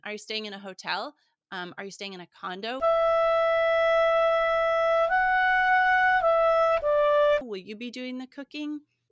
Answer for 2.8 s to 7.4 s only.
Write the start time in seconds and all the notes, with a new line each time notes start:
2.80 E5
5.09 F#5
6.21 E5
6.81 D5